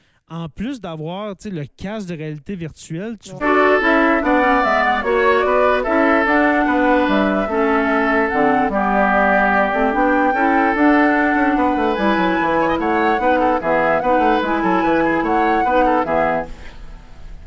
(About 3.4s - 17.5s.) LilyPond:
<<
  \new Staff \with { instrumentName = "flute" } { \time 4/4 \tempo 4 = 147 d''4 e''4 fis''4 e''8 fis''8 | cis''4 d''4 e''4 fis''4~ | fis''4 e''2. | fis''4 d''2. |
g''2 fis''2~ | fis''4 gis''2 fis''4~ | fis''4 e''4 fis''4 gis''4~ | gis''4 fis''2 e''4 | }
  \new Staff \with { instrumentName = "oboe" } { \time 4/4 a'2 d''2 | cis''4 b'4 a'2 | b'2 a'2~ | a'4 g'2.~ |
g'4 a'2. | b'2~ b'8 cis''16 dis''16 cis''4 | b'8 a'8 gis'4 b'4. a'8 | b'8 gis'8 cis''4 b'8 a'8 gis'4 | }
  \new Staff \with { instrumentName = "clarinet" } { \time 4/4 fis'4 e'4 d'8 cis'8 b4 | fis'2 e'4 d'4~ | d'2 cis'2 | c'4 b2~ b8 c'8 |
d'4 e'4 d'2~ | d'4 e'2. | dis'4 b4 dis'4 e'4~ | e'2 dis'4 b4 | }
  \new Staff \with { instrumentName = "bassoon" } { \time 4/4 d'4 cis'4 b4 gis4 | ais4 b4 cis'4 d'4 | b4 g4 a2 | d4 g2~ g8 a8 |
b4 cis'4 d'4. cis'8 | b8 a8 g8 fis8 e4 a4 | b4 e4 b8 a8 gis8 fis8 | e4 a4 b4 e4 | }
>>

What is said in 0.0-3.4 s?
en plus d'avoir le casque de réalité virtuelle, tu Ouais.